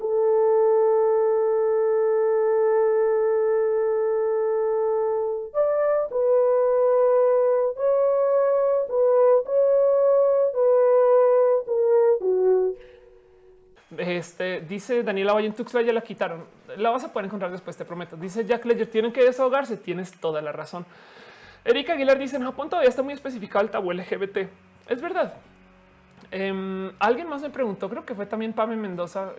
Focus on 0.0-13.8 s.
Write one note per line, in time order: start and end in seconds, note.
0.00 5.53 A4
5.53 6.09 D5
6.11 7.76 B4
7.76 8.87 C#5
8.89 9.44 B4
9.45 10.54 C#5
10.54 11.65 B4
11.67 12.20 A#4
12.20 12.76 F#4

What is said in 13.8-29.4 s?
Este dice Daniela Valle en Tuxtla ya la quitaron. La vas a poder encontrar después, te prometo. Dice Jack Ledger, tienen que desahogarse. Tienes toda la razón. Erika Aguilar dice en Japón todavía está muy especificado el tabú LGBT. Es verdad. Em, alguien más me preguntó, creo que fue también Pame Mendoza.